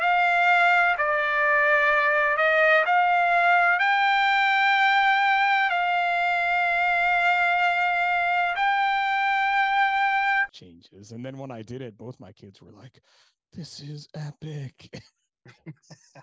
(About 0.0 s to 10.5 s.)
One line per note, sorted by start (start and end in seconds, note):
0.00 0.95 F5
0.97 2.37 D5
2.37 2.84 D#5
2.85 3.79 F5
3.79 5.69 G5
5.69 8.55 F5
8.55 10.46 G5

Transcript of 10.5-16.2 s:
changes. And then when I did it, both my kids were like, this is epic.